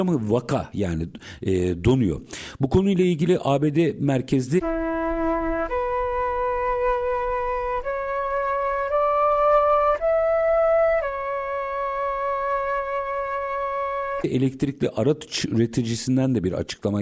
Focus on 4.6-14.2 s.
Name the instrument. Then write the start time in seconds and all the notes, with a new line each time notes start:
flute
4.60 E4
5.68 B4
7.83 C#5
8.90 D5
9.99 E5
11.01 C#5